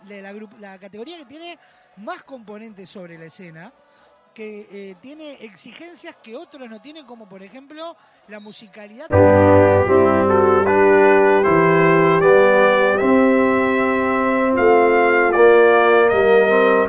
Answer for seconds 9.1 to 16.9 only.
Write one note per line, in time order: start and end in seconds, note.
9.10 9.85 G2
9.10 9.87 B3
9.10 9.86 D4
9.10 10.28 G4
9.85 11.41 G3
9.85 10.65 C4
9.85 10.27 E4
10.28 10.66 F#4
10.28 10.65 A4
10.65 11.43 D4
10.65 14.52 G4
10.65 11.43 B4
11.43 12.21 E3
11.43 12.21 E4
11.43 12.21 C5
12.21 12.99 G3
12.21 12.99 B3
12.21 12.97 D5
12.97 15.33 C4
12.97 14.57 C4
12.97 14.53 E5
14.52 15.35 A3
14.52 16.08 F4
14.52 15.32 F5
15.32 16.49 A#3
15.32 16.11 A#3
15.32 16.08 D5
16.08 16.88 G3
16.08 16.88 A#4
16.08 16.86 D#5
16.49 16.88 C4